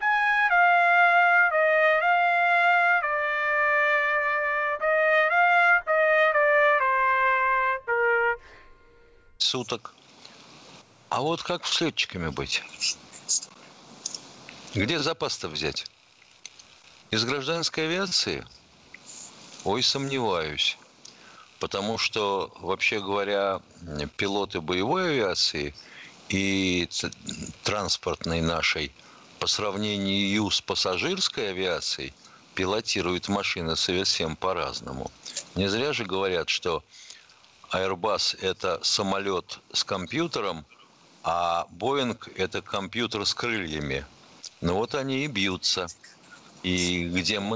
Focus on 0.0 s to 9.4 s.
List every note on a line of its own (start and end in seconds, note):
0.00 0.49 G#5
0.49 1.50 F5
1.50 2.01 D#5
2.01 3.01 F5
3.01 4.79 D5
4.80 5.29 D#5
5.29 5.80 F5
5.86 6.33 D#5
6.33 6.79 D5
6.79 7.81 C5
7.87 8.38 A#4